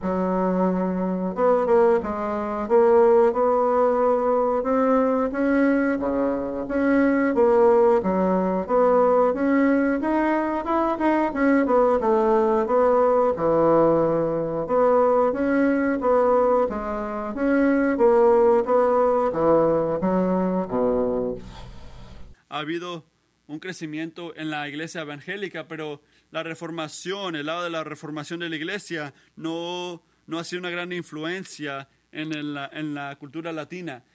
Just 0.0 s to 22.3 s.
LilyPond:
\new Staff \with { instrumentName = "bassoon" } { \time 4/4 \tempo 4 = 90 fis2 b8 ais8 gis4 | ais4 b2 c'4 | cis'4 cis4 cis'4 ais4 | fis4 b4 cis'4 dis'4 |
e'8 dis'8 cis'8 b8 a4 b4 | e2 b4 cis'4 | b4 gis4 cis'4 ais4 | b4 e4 fis4 b,4 | }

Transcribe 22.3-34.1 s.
ha habido un crecimiento en la iglesia evangélica, pero la reformación, el lado de la reformación de la iglesia no no ha sido una gran influencia en, la cultura latina.